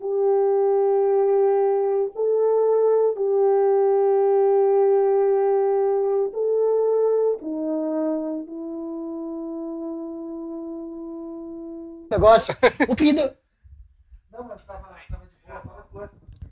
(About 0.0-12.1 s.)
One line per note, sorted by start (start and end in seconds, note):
0.00 2.11 G4
2.15 3.16 A4
3.16 6.32 G4
6.33 7.38 A4
7.41 8.46 D#4
8.46 12.11 E4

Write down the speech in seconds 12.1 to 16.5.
negócio. O querido. Não, mas tava, de boa, só depois.